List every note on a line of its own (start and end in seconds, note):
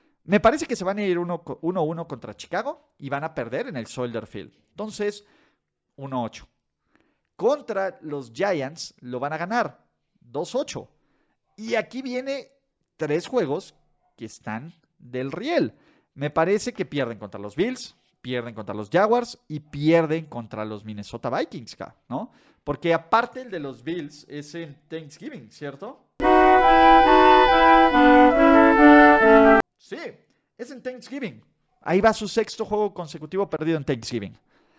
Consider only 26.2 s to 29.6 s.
26.20 26.60 D#4
26.20 26.63 F#4
26.20 28.53 B4
26.20 26.62 F#5
26.60 27.03 E4
26.60 27.05 G5
27.03 27.46 D#4
27.03 27.46 F#4
27.03 27.47 A5
27.47 27.90 E4
27.47 27.92 E4
27.47 27.89 G5
27.90 28.32 B3
27.90 28.33 D4
27.90 28.30 F#5
28.30 28.75 C#4
28.30 28.77 E4
28.30 28.73 E5
28.53 29.39 A4
28.75 29.20 D4
28.75 29.18 F#5
29.19 29.60 A3
29.19 29.60 C#4
29.19 29.60 E5
29.43 29.60 G4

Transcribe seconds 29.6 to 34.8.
Sí, es en Thanksgiving. Ahí va su sexto juego consecutivo perdido en Thanksgiving.